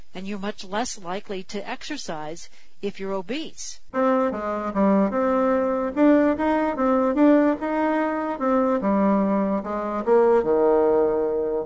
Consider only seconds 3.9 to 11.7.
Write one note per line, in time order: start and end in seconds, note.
3.93 4.31 C4
4.31 4.72 G#3
4.73 5.10 G3
5.10 5.92 C4
5.95 6.36 D4
6.37 6.76 D#4
6.76 7.14 C4
7.14 7.55 D4
7.60 8.39 D#4
8.39 8.80 C4
8.81 9.63 G3
9.63 10.04 G#3
10.05 10.43 A#3
10.43 11.65 D#3